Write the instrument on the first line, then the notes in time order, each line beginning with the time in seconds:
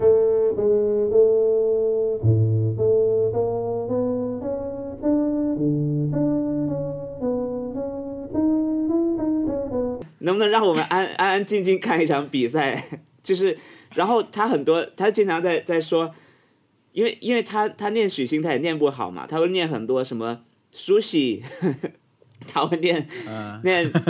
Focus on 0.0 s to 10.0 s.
tuba
0.00 A3
0.56 G#3
1.10 A3
2.22 A2
2.77 A3
3.33 A#3
3.88 B3
4.41 C#4
5.02 D4
5.56 D3
6.12 D4
6.67 C#4
7.20 B3
7.74 C#4
8.33 D#4
8.89 E4
9.18 D#4
9.46 C#4
9.71 B3